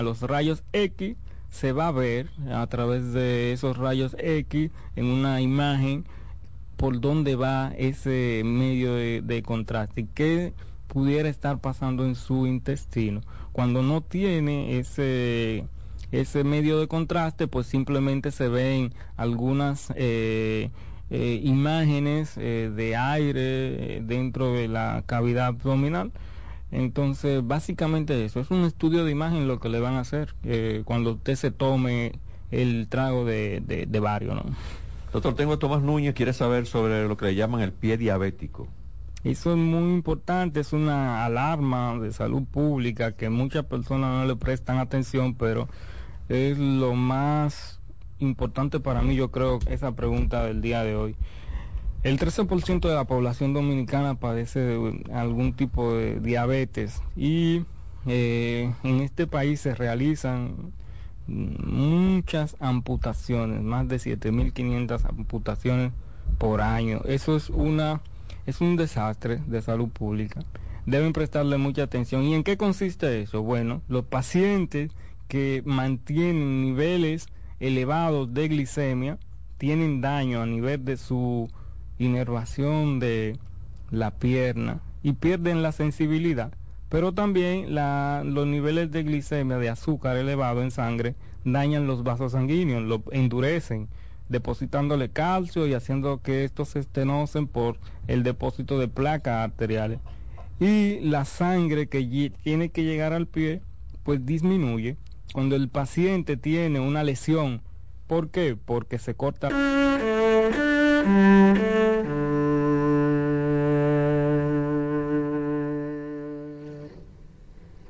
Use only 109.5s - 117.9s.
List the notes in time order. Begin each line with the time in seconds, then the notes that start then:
109.50 C#4
109.99 A3
110.55 D4
111.04 G3
111.57 A3
112.04 D3